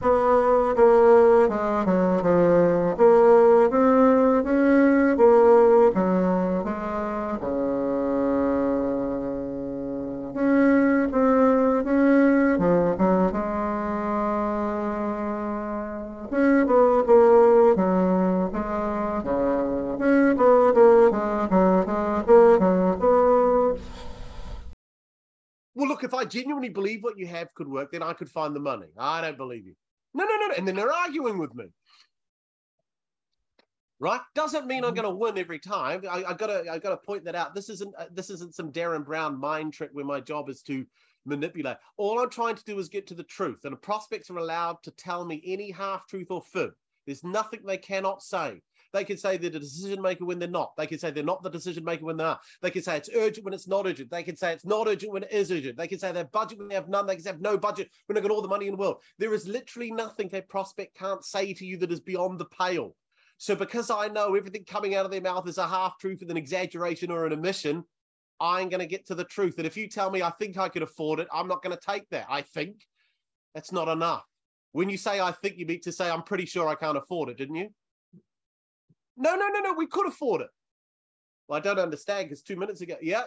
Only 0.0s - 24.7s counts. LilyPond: \new Staff \with { instrumentName = "bassoon" } { \time 4/4 \tempo 4 = 81 b4 ais4 gis8 fis8 f4 | ais4 c'4 cis'4 ais4 | fis4 gis4 cis2~ | cis2 cis'4 c'4 |
cis'4 f8 fis8 gis2~ | gis2 cis'8 b8 ais4 | fis4 gis4 cis4 cis'8 b8 | ais8 gis8 fis8 gis8 ais8 fis8 b4 | }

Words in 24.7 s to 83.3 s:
Well, look, if I genuinely believe what you have could work, then I could find the money. I don't believe you. No, no, no. And then they're arguing with me right? Doesn't mean I'm mm-hmm. going to win every time. I, I, gotta, I gotta point that out. This isn't, uh, this isn't some Derren Brown mind trick where my job is to manipulate. All I'm trying to do is get to the truth, and the prospects are allowed to tell me any half truth or fib. There's nothing they cannot say. They can say they're the decision maker when they're not. They can say they're not the decision maker when they are. They can say it's urgent when it's not urgent. They can say it's not urgent when it is urgent. They can say they have budget when they have none. They can say have no budget when they've got all the money in the world. There is literally nothing a prospect can't say to you that is beyond the pale. So because I know everything coming out of their mouth is a half truth with an exaggeration or an omission, I'm going to get to the truth. And if you tell me I think I could afford it, I'm not going to take that. I think that's not enough. When you say I think, you mean to say I'm pretty sure I can't afford it, didn't you? No, no, no, no. We could afford it. Well, I don't understand because two minutes ago, yeah.